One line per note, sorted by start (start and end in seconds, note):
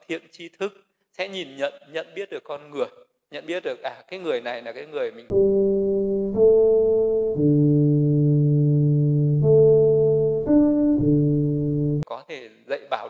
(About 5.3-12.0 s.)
5.30 6.33 G3
6.34 7.35 A3
7.35 9.41 D3
9.41 10.45 A3
10.46 10.98 D4
10.98 12.02 D3